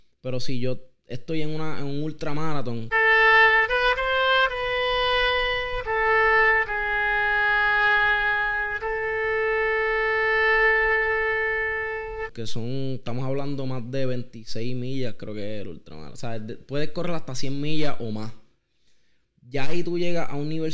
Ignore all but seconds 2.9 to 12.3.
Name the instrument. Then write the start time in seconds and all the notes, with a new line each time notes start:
oboe
2.91 A4
3.69 B4
3.96 C5
4.49 B4
5.85 A4
6.66 G#4
8.81 A4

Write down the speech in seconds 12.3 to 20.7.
que son, estamos hablando más de 26 millas, creo que es el ultramaratón. O sea, de- puedes correr hasta 100 millas o más ya ahí tú llegas a un nivel